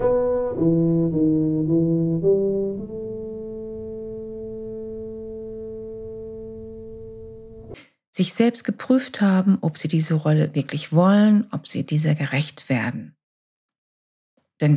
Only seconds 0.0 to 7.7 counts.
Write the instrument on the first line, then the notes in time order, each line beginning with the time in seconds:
tuba
0.00 B3
0.56 E3
1.11 D#3
1.66 E3
2.21 G3
2.76 A3